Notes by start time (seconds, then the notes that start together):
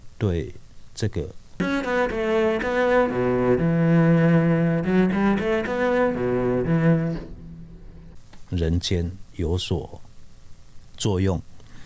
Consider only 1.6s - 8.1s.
1.60 C#4
1.84 B3
2.10 A3
2.62 B3
3.09 B2
3.58 E3
4.84 F#3
5.12 G3
5.39 A3
5.66 B3
6.15 B2
6.64 E3